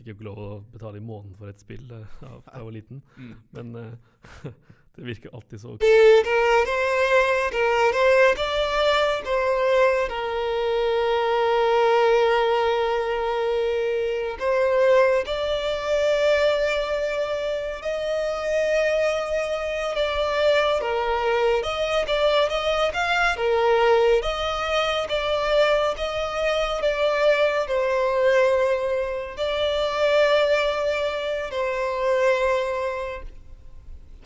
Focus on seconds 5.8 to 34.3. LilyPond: \new Staff \with { instrumentName = "violin" } { \time 4/4 \tempo 4 = 70 a'8 ais'8 c''4 ais'8 c''8 d''4 | c''4 ais'2.~ | ais'2 c''4 d''4~ | d''2 dis''2~ |
dis''8 d''4 ais'4 dis''8 d''8 dis''8 | f''8 ais'4 dis''4 d''4 dis''8~ | dis''8 d''4 c''2 d''8~ | d''2 c''2 | }